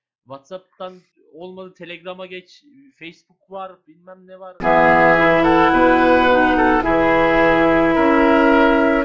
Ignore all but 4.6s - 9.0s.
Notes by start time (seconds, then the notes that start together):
4.60 E3 B3 G#4 E5
5.17 E4
5.42 A4 F#5
5.70 B2 B4
6.29 D#4
6.57 A4
6.81 E3 E4 G#4 E5
7.94 C#4 A#4